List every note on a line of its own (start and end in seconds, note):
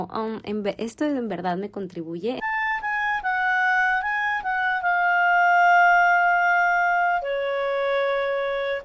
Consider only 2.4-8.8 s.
2.40 2.80 A5
2.81 3.21 G#5
3.22 4.01 F#5
4.01 4.41 G#5
4.42 4.81 F#5
4.81 7.21 F5
7.21 8.81 C#5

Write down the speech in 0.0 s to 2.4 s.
um, esto en verdad me contribuye,